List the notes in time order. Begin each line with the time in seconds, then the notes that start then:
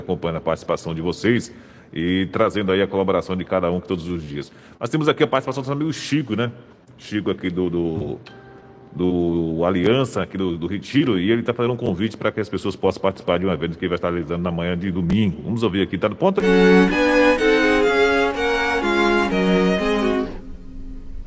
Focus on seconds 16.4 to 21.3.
16.40 F#3 C#4 A4 F#5
16.89 B3 D4 B4 G#5
17.36 C4 D#4 A4 F#5
17.62 G#4
17.82 C#4 F5
18.34 A#3 A#4 F#5
18.81 G#3 F4 F5
19.29 F#3 A#4 D#5
19.77 G#3 C4 G#4
20.02 F#4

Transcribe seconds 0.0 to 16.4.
acompanhando a participação de vocês. E trazendo aí a colaboração de cada um todos os dias. Nós temos aqui a participação do nosso amigo Chico, né? Chico aqui do, do, do Aliança, aqui do, do Retiro, e ele está fazendo um convite para que as pessoas possam participar de um evento que ele vai estar realizando na manhã de domingo. Vamos ouvir aqui, tá no ponto